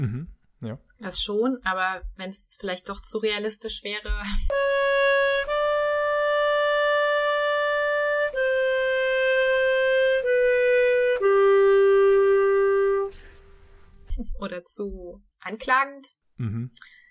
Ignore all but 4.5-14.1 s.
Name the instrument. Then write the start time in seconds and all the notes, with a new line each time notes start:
clarinet
4.50 C#5
5.46 D5
8.32 C5
10.23 B4
11.20 G4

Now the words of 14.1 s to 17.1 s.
oder zu anklagend, mhm.